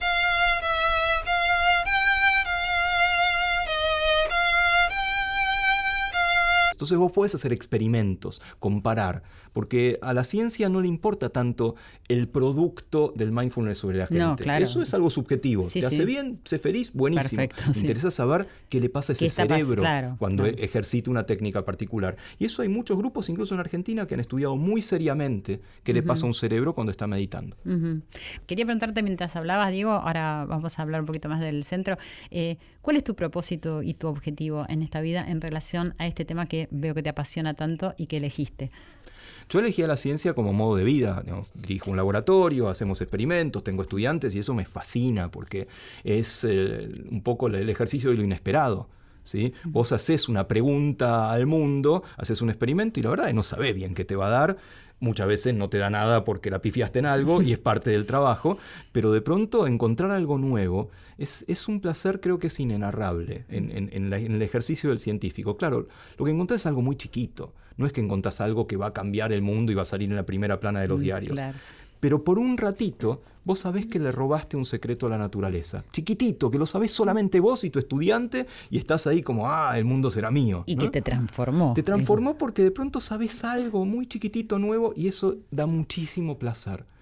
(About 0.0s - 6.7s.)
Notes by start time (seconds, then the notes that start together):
0.00 F5
0.61 E5
1.26 F5
1.85 G5
2.44 F5
3.66 D#5
4.30 F5
4.89 G5
6.12 F5